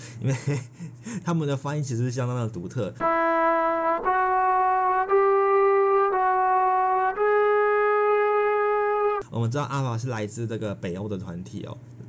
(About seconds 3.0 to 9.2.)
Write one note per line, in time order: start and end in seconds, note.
3.00 4.03 E4
4.04 5.08 F#4
5.08 6.11 G4
6.11 7.15 F#4
7.16 9.22 G#4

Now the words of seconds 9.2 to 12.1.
我们知道阿爸是来自这个北欧的团体哦，